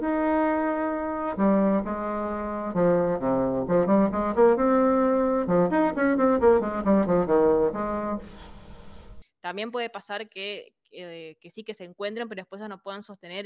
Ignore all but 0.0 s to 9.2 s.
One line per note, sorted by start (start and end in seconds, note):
0.00 1.36 D#4
1.37 1.82 G3
1.84 2.73 G#3
2.73 3.18 F3
3.18 3.64 C3
3.67 3.86 F3
3.86 4.09 G3
4.11 4.34 G#3
4.35 4.56 A#3
4.56 5.47 C4
5.47 5.69 F3
5.70 5.93 D#4
5.95 6.17 C#4
6.17 6.39 C4
6.40 6.60 A#3
6.60 6.82 G#3
6.84 7.06 G3
7.06 7.26 F3
7.26 7.71 D#3
7.72 8.18 G#3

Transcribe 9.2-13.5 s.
También puede pasar que, que, sí que se encuentren, pero después ya no puedan sostener